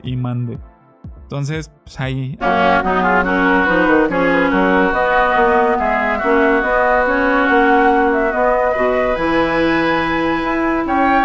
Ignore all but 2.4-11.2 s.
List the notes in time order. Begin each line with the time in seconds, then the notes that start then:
2.40 F#2 A#3 C#4 F#4
2.83 F#3 B3 D#4
3.01 F4 G#4
3.23 C#4 F#4 A#4
3.64 F3 D#4 B4
3.87 D#3
4.08 F3 C#4 G#4 C#5
4.32 B4
4.50 F#3 F#4 A#4
4.92 B3 D#5
5.35 A#3
5.78 G#3 G#4 E5
6.18 A#3 C#4 F#4
6.61 B3 D#5
7.06 C#4 C#5
7.46 A#3 F#5
8.12 E5
8.30 B3 D#5
8.72 B2 F#4 B4
9.15 E3 E4 G#5
10.43 E4
10.85 C#4 C#5 G5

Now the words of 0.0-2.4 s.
y mande. Entonces, pues ahí,